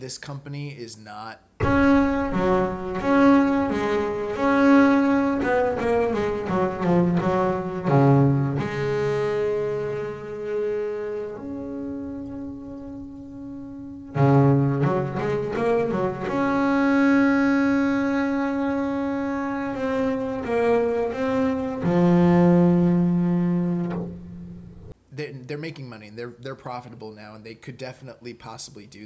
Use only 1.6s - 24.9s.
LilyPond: \new Staff \with { instrumentName = "double bass" } { \time 4/4 \tempo 4 = 86 cis'4 fis4 cis'4 gis4 | cis'4. b8 ais8 gis8 fis8 f8 | fis4 cis4 gis2~ | gis2 cis'2~ |
cis'2 cis4 fis8 gis8 | ais8 fis8 cis'2.~ | cis'2 c'4 ais4 | c'4 f2. | }